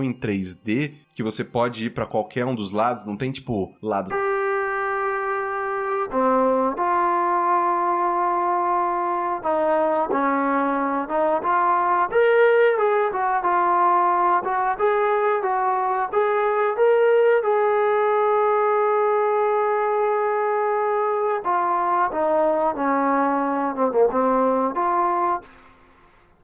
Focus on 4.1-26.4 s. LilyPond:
\new Staff \with { instrumentName = "trombone" } { \time 4/4 \tempo 4 = 90 g'2. c'4 | f'1 | dis'4 cis'4. dis'8 f'4 | ais'4 gis'8 fis'8 f'4. fis'8 |
gis'4 fis'4 gis'4 ais'4 | gis'1~ | gis'2 f'4 dis'4 | cis'4. c'16 ais16 c'4 f'4 | }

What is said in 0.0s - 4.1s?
em 3D, que você pode ir pra qualquer um dos lados, não tem tipo lado